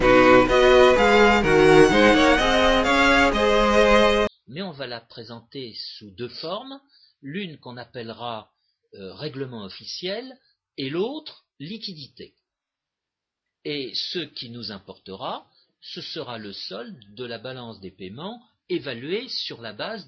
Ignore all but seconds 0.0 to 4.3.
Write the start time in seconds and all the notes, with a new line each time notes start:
0.00 B2 D#4 F#4 B4
0.45 B3 F#4 B4 D#5
0.95 G#3 G#4 F5
1.41 D#3 F#4 A#4 F#5
1.89 G#3 D#4 C5
2.13 A#3 C#5
2.36 C4 G#4 D#5
2.83 C#4 C#5 F5
3.32 G#3 C5 D#5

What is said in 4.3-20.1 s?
mais on va la présenter sous deux formes, l'une qu'on appellera euh, règlement officiel et l'autre liquidité. Et ce qui nous importera, ce sera le solde de la balance des paiements évalué sur la base